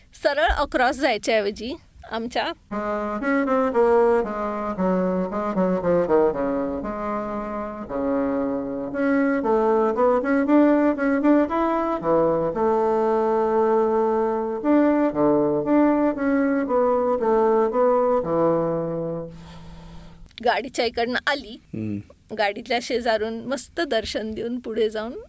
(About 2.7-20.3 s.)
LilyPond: \new Staff \with { instrumentName = "bassoon" } { \time 4/4 \tempo 4 = 116 gis4 cis'8 c'8 ais4 gis4 | fis4 gis8 fis8 f8 dis8 cis4 | gis2 cis2 | cis'4 a4 b8 cis'8 d'4 |
cis'8 d'8 e'4 e4 a4~ | a2. d'4 | d4 d'4 cis'4 b4 | a4 b4 e2 | }